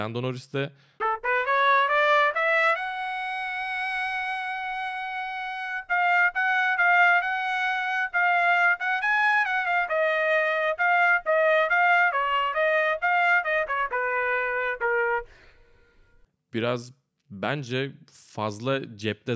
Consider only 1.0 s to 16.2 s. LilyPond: \new Staff \with { instrumentName = "trumpet" } { \time 4/4 \tempo 4 = 135 a'8 b'8 cis''4 d''4 e''4 | fis''1~ | fis''2. f''4 | fis''4 f''4 fis''2 |
f''4. fis''8 gis''4 fis''8 f''8 | dis''2 f''4 dis''4 | f''4 cis''4 dis''4 f''4 | dis''8 cis''8 b'2 ais'4 | }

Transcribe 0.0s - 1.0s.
Lando Norris de